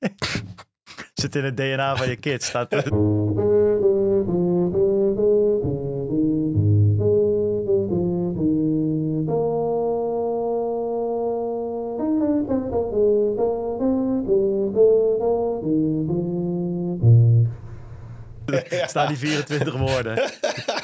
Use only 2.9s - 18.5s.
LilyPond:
\new Staff \with { instrumentName = "tuba" } { \time 4/4 \tempo 4 = 132 gis,4 gis4 g4 f4 | g4 gis4 cis4 dis4 | gis,4 gis4. g8 f4 | dis2 ais2~ |
ais1 | dis'8 d'8 c'8 ais8 gis4 ais4 | c'4 g4 a4 ais4 | dis4 f2 ais,4 | }